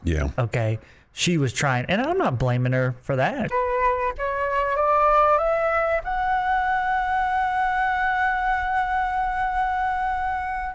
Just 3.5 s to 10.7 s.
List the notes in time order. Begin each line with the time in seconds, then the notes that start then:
3.50 B4
4.18 C#5
4.76 D5
5.38 E5
6.03 F#5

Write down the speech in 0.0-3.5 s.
Yeah. Okay. She was trying, and I'm not blaming her for that.